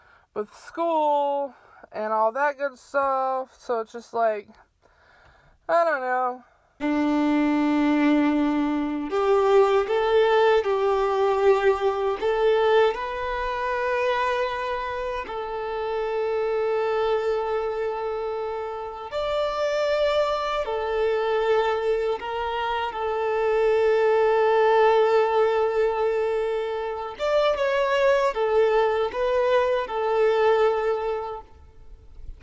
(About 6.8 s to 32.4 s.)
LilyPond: \new Staff \with { instrumentName = "violin" } { \time 4/4 \tempo 4 = 78 d'2. g'4 | a'4 g'2 a'4 | b'2. a'4~ | a'1 |
d''2 a'2 | ais'4 a'2.~ | a'2~ a'8 d''8 cis''4 | a'4 b'4 a'2 | }